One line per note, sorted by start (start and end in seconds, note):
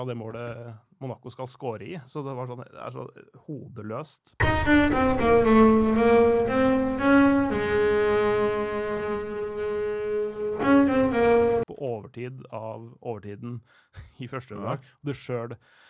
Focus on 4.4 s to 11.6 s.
4.42 4.65 D#4
4.65 4.91 D4
4.92 5.18 C4
5.19 5.45 A#3
5.45 5.96 A3
5.96 6.48 A#3
6.48 6.98 C4
6.98 7.50 C#4
7.50 10.60 G#3
10.62 10.87 C#4
10.87 11.11 C4
11.11 11.63 A#3